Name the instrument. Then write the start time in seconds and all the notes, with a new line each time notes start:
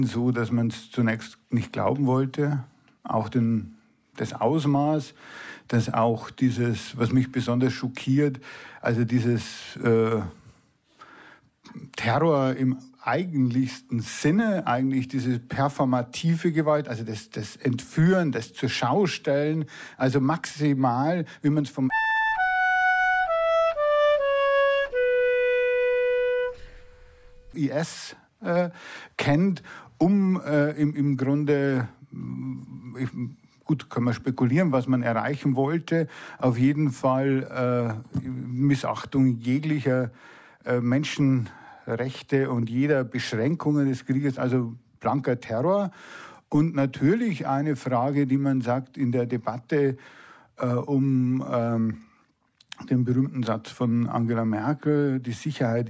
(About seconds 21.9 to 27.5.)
clarinet
21.90 A5
22.36 F#5
23.27 E5
23.75 D5
24.18 C#5
24.92 B4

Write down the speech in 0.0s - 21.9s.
so, dass man es zunächst nicht glauben wollte. Auch den, das Ausmaß, dass auch dieses, was mich besonders schockiert, also dieses äh, Terror im eigentlichsten Sinne, eigentlich diese performative Gewalt, also das, das Entführen, das zur Schaustellen, also maximal, wie man es vom